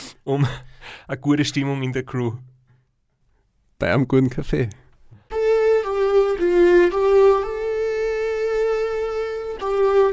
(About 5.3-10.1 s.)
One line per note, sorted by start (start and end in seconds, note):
5.31 5.83 A4
5.83 6.37 G4
6.39 6.91 F4
6.91 7.42 G4
7.42 9.57 A4
9.60 10.13 G4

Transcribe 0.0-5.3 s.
um eine gute Stimmung in der Crew. Bei einem guten Kaffee.